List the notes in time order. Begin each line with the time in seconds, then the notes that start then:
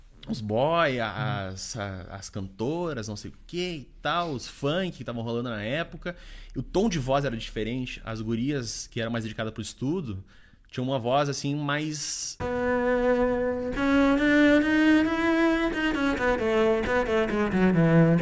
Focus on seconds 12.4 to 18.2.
12.40 B3
13.76 C#4
14.18 D4
14.62 D#4
15.05 E4
15.73 D#4
15.94 C#4
16.17 B3
16.38 A3
16.86 B3
17.06 A3
17.29 G#3
17.52 F#3
17.74 E3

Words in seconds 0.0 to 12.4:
os boy, as, a- as cantoras, não sei o que e tal, os funk que estavam rolando na época. E o tom de voz era diferente. As gurias, que eram mais dedicadas pro estudo, tinham uma voz assim mais.